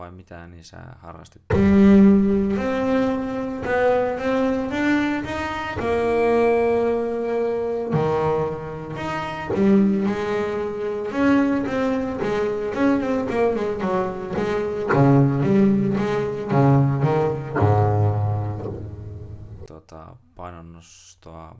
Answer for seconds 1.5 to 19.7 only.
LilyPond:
\new Staff \with { instrumentName = "double bass" } { \time 4/4 \tempo 4 = 112 g2 c'2 | b4 c'4 d'4 dis'4 | ais1 | dis2 dis'4 g4 |
gis2 cis'4 c'4 | gis4 cis'8 c'8 ais8 gis8 fis4 | gis4 cis4 g4 gis4 | cis4 dis4 gis,2 | }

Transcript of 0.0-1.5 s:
vai mitä, niin sä harrastit